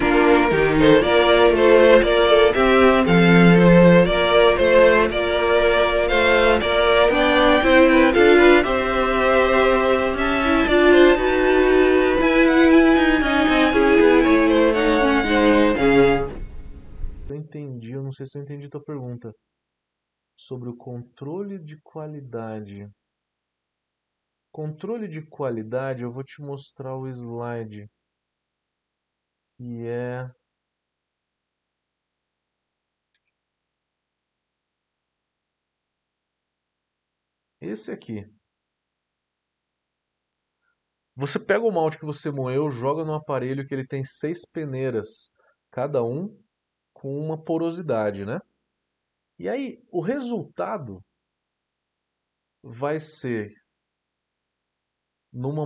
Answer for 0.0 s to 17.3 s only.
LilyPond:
<<
  \new Staff \with { instrumentName = "violin" } { \time 4/4 \tempo 4 = 118 ais'4. c''8 d''4 c''4 | d''4 e''4 f''4 c''4 | d''4 c''4 d''2 | f''4 d''4 g''2 |
f''4 e''2. | a''1 | gis''8 fis''8 gis''2.~ | gis''4 fis''2 f''4 | }
  \new Staff \with { instrumentName = "violin" } { \time 4/4 f'4 g'8 a'8 ais'4 a'8 c''8 | ais'8 a'8 g'4 a'2 | ais'4 c''4 ais'2 | c''4 ais'4 d''4 c''8 b'8 |
a'8 b'8 c''2. | e''4 d''8 c''8 b'2~ | b'2 dis''4 gis'4 | cis''8 c''8 cis''4 c''4 gis'4 | }
  \new Staff \with { instrumentName = "viola" } { \time 4/4 d'4 dis'4 f'2~ | f'4 c'2 f'4~ | f'1~ | f'2 d'4 e'4 |
f'4 g'2.~ | g'8 e'8 f'4 fis'2 | e'2 dis'4 e'4~ | e'4 dis'8 cis'8 dis'4 cis'4 | }
  \new Staff \with { instrumentName = "cello" } { \time 4/4 ais4 dis4 ais4 a4 | ais4 c'4 f2 | ais4 a4 ais2 | a4 ais4 b4 c'4 |
d'4 c'2. | cis'4 d'4 dis'2 | e'4. dis'8 cis'8 c'8 cis'8 b8 | a2 gis4 cis4 | }
>>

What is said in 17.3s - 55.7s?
eu entendi, eu não sei se eu entendi tua pergunta. Sobre o controle de qualidade. Controle de qualidade, eu vou te mostrar o slide. Que é esse aqui. Você pega o malte que você moeu, joga no aparelho que ele tem seis peneiras, cada um com uma porosidade, né? E aí, o resultado vai ser numa